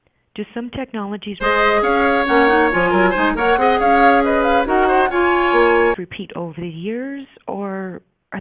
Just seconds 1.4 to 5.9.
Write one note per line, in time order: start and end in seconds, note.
1.40 1.82 G#3
1.40 2.26 G#4
1.40 1.80 C5
1.40 1.82 D#5
1.82 2.25 C#4
1.82 2.90 C#5
1.82 2.26 F5
2.26 2.72 A#3
2.26 2.48 C#4
2.26 2.70 F#5
2.48 2.70 D#4
2.70 2.92 F3
2.70 3.14 F4
2.70 3.36 G#5
2.90 3.14 F#3
2.90 3.09 A#4
3.09 3.35 D#4
3.09 3.31 C5
3.17 3.35 G#3
3.35 3.56 A#3
3.35 3.57 A#4
3.35 3.59 C#5
3.35 3.80 F#5
3.56 3.78 C4
3.56 4.64 G#4
3.56 3.79 D#5
3.79 4.66 C#4
3.79 4.23 C#5
3.79 4.23 F5
4.24 4.67 B4
4.24 4.42 D#5
4.42 4.64 F5
4.64 5.09 D#4
4.64 5.08 F#4
4.64 4.87 A#4
4.64 5.10 F#5
4.87 5.09 C5
5.09 5.52 F4
5.09 5.94 F4
5.09 5.94 C#5
5.09 5.94 G#5
5.52 5.94 A#3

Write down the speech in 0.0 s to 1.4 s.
do some technologies